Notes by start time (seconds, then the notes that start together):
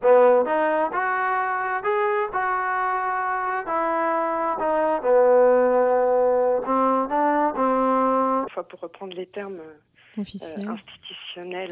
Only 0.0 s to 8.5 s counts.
0.02 B3
0.45 D#4
0.93 F#4
1.83 G#4
2.33 F#4
3.66 E4
4.59 D#4
5.02 B3
6.65 C4
7.08 D4
7.56 C4